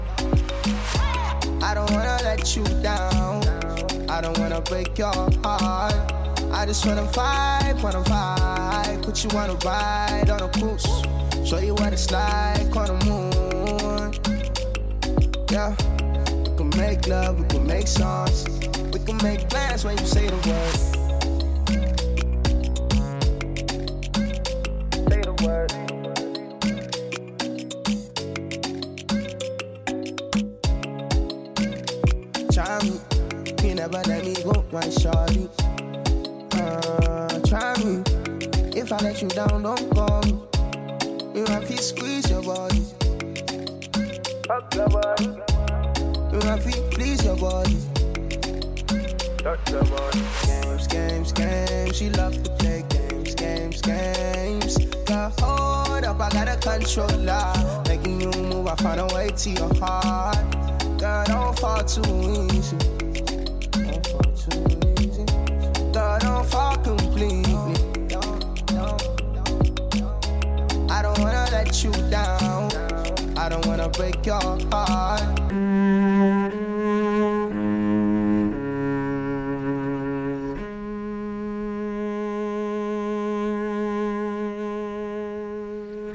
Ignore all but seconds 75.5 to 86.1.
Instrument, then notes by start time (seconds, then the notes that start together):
cello
75.50 G3
76.50 G#3
77.51 G#2
78.51 C#3
80.58 G#3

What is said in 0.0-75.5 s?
I don't wanna let you down. I don't wanna break your heart. I just wanna vibe, wanna vibe. Put you on a ride, on a cruise. Show you what it's like on the moon. Yeah. We can make love, we can make songs. We can make plans when you say the word. Down, don't call me. You have to squeeze your body. Fuck your body. You have to please your body. Touch your body. Games, games, games. She love to play games, games, games. Girl, hold up, I got a controller. Making you move, I find a way to your heart. Girl, don't fall too easy. Don't fall too easy. Girl, don't fall completely. Break your heart.